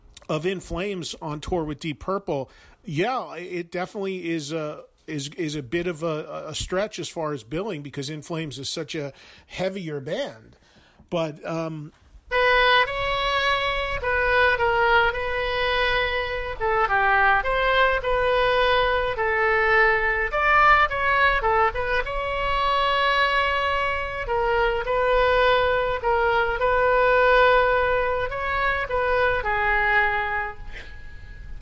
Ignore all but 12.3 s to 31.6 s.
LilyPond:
\new Staff \with { instrumentName = "oboe" } { \time 4/4 \tempo 4 = 105 b'4 cis''2 b'4 | ais'4 b'2~ b'8 a'8 | g'4 c''4 b'2 | a'2 d''4 cis''4 |
a'8 b'8 cis''2.~ | cis''4 ais'4 b'2 | ais'4 b'2. | cis''4 b'4 gis'2 | }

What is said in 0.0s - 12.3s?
of In Flames on tour with Deep Purple, yeah, it definitely is a is is a bit of a, a stretch as far as billing because In Flames is such a heavier band. But um,